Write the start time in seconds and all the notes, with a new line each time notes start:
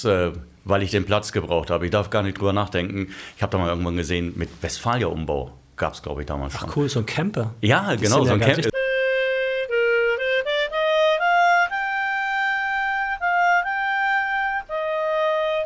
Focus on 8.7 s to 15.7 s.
8.73 C5
9.69 A#4
10.18 C5
10.44 D5
10.70 D#5
11.19 F5
11.69 G5
13.20 F5
13.63 G5
14.69 D#5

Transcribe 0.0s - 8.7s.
äh, weil ich den Platz gebraucht habe. Ich darf gar nicht drüber nachdenken. Ich habe da mal irgendwann gesehen, mit Westfalia-Umbau gab es, glaube ich, damals schon. Ach cool, so ein Camper. Ja, die genau, so ein, ja Camper.